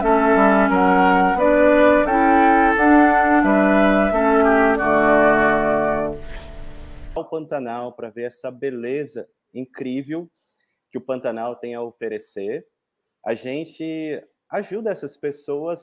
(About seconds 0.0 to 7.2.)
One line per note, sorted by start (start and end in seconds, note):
0.00 0.35 A3
0.00 1.36 C#4
0.00 0.69 A4
0.00 0.69 E5
0.35 0.69 G3
0.69 1.34 F#3
0.69 1.37 A#4
0.69 1.39 F#5
1.34 2.02 B3
1.34 2.07 D4
1.34 2.05 B4
1.34 2.06 D5
2.05 2.73 C#4
2.05 2.77 E4
2.05 3.42 A4
2.05 2.74 G5
2.76 3.43 D4
2.76 4.11 D4
2.76 3.42 F#5
3.42 4.11 G3
3.42 4.12 B4
3.42 4.75 E5
4.11 4.79 A3
4.11 4.79 C#4
4.11 4.44 A4
4.44 4.78 G4
4.75 6.16 D3
4.75 6.16 A3
4.75 6.14 F#4
4.75 6.12 D5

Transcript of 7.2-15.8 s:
o Pantanal, para ver essa beleza incrível que o Pantanal tem a oferecer, a gente ajuda essas pessoas